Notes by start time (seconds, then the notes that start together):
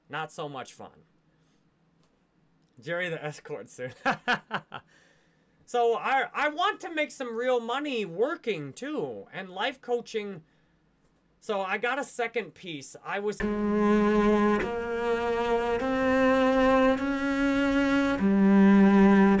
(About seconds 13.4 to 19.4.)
13.40 G#3
14.61 A#3
15.80 C4
16.98 C#4
18.19 G3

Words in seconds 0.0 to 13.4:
not so much fun. Jerry the escort soon. So I I want to make some real money working too, and life coaching. So I got a second piece. I was